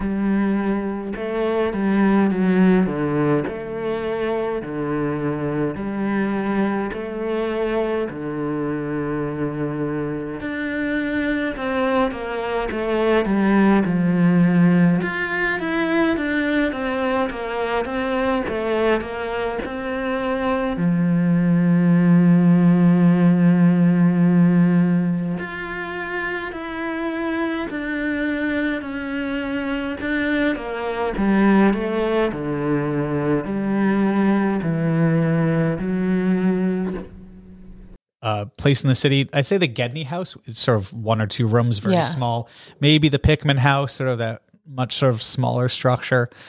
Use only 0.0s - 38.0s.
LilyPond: \new Staff \with { instrumentName = "cello" } { \time 4/4 \tempo 4 = 52 g4 a8 g8 fis8 d8 a4 | d4 g4 a4 d4~ | d4 d'4 c'8 ais8 a8 g8 | f4 f'8 e'8 d'8 c'8 ais8 c'8 |
a8 ais8 c'4 f2~ | f2 f'4 e'4 | d'4 cis'4 d'8 ais8 g8 a8 | d4 g4 e4 fis4 | }